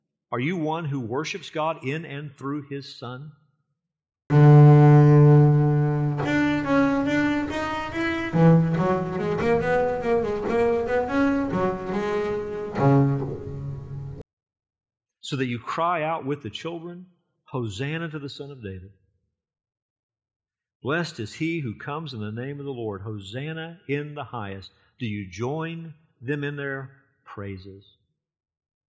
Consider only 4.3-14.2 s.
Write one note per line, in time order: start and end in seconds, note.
4.30 6.20 D3
6.25 6.64 D4
6.64 7.05 C#4
7.05 7.48 D4
7.50 7.92 D#4
7.92 8.33 E4
8.33 8.75 E3
8.78 9.18 F#3
9.18 9.39 G#3
9.41 9.61 A#3
9.61 10.02 B3
10.02 10.23 A#3
10.23 10.44 G#3
10.48 10.87 A#3
10.87 11.08 B3
11.08 11.50 C#4
11.51 11.92 F#3
11.92 12.77 G#3
12.79 13.21 C#3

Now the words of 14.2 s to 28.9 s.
So that you cry out with the children, Hosanna to the Son of David. Blessed is he who comes in the name of the Lord. Hosanna in the highest. Do you join them in their praises?